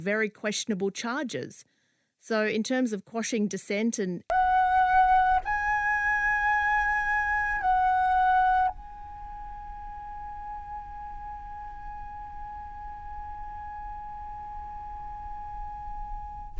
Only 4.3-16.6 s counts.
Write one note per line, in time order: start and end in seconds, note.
4.30 5.39 F#5
5.45 7.61 G#5
7.61 8.68 F#5
8.68 16.59 G#5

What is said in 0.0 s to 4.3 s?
very questionable charges. So, in terms of quashing dissent and